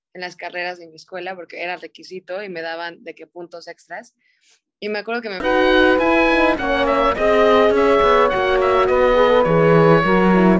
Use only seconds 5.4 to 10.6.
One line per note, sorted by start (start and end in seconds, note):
5.40 5.98 D#4
5.40 6.00 F#4
5.40 6.56 B4
5.40 5.98 F#5
5.98 6.56 E4
5.98 6.29 E4
5.98 6.56 G#5
6.29 6.56 D#4
6.56 7.15 A#3
6.56 7.14 C#4
6.56 7.15 C#5
6.56 6.86 F#5
6.86 7.15 E5
7.15 7.69 C4
7.15 8.31 G#4
7.15 7.73 D#5
7.69 7.98 C#4
7.69 8.87 C#5
7.76 8.29 E5
8.02 8.30 B3
8.29 8.88 A#3
8.29 9.14 F#4
8.29 8.57 F#5
8.60 8.86 E5
8.86 9.45 B3
8.86 10.02 B4
8.86 9.43 D#5
9.14 9.28 G#4
9.28 9.43 A4
9.43 10.03 E3
9.43 10.03 G#4
9.43 10.59 C#5
10.02 10.60 F#3
10.02 10.33 F#4
10.02 10.59 A#4
10.34 10.60 E4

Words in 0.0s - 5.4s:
en las carreras de mi escuela porque era requisito y me daban de qué puntos extras. Y me acuerdo que me